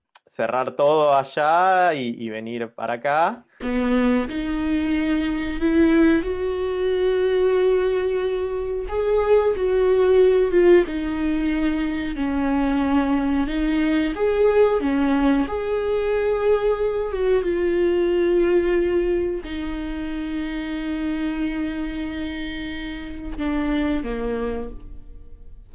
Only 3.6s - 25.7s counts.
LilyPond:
\new Staff \with { instrumentName = "viola" } { \time 4/4 \tempo 4 = 91 b4 dis'2 e'4 | fis'1 | gis'4 fis'4. f'8 dis'4~ | dis'4 cis'2 dis'4 |
gis'4 cis'4 gis'2~ | gis'8 fis'8 f'2. | dis'1~ | dis'2 d'4 ais4 | }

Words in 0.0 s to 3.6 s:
cerrar todo allá y venir para acá